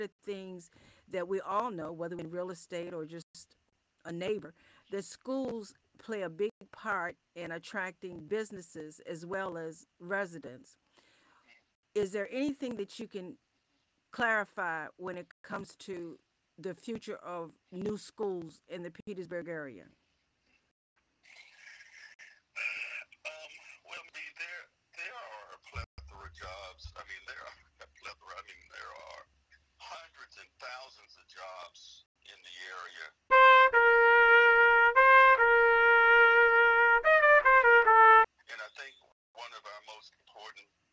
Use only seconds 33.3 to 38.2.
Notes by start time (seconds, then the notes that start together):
33.31 C5
33.73 A#4
34.95 C5
35.37 A#4
37.04 D#5
37.21 D5
37.44 C5
37.63 A#4
37.85 A4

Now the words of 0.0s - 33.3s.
the things that we all know, whether in real estate or just a neighbor, that schools play a big part in attracting businesses as well as residents. Is there anything that you can clarify when it comes to the future of new schools in the Petersburg area? Jobs. I mean, there are plethora. I mean, there are hundreds and thousands of jobs in the area,